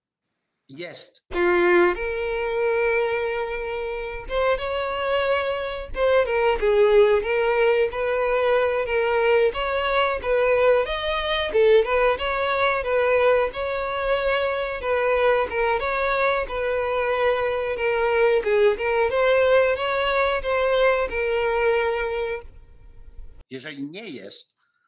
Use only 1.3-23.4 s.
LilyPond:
\new Staff \with { instrumentName = "violin" } { \time 4/4 \tempo 4 = 91 f'4 ais'2.~ | ais'8 c''8 cis''2 c''8 ais'8 | gis'4 ais'4 b'4. ais'8~ | ais'8 cis''4 b'4 dis''4 a'8 |
b'8 cis''4 b'4 cis''4.~ | cis''8 b'4 ais'8 cis''4 b'4~ | b'4 ais'4 gis'8 ais'8 c''4 | cis''4 c''4 ais'2 | }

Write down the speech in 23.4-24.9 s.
Jeżeli nie jest,